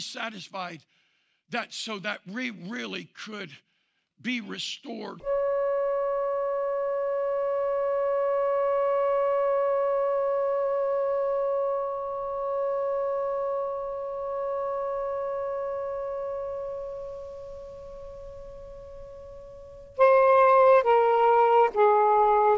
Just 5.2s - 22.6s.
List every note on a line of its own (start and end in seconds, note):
5.20 19.97 C#5
19.97 20.83 C5
20.83 21.70 A#4
21.73 22.58 G#4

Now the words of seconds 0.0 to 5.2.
satisfied that so that we really could be restored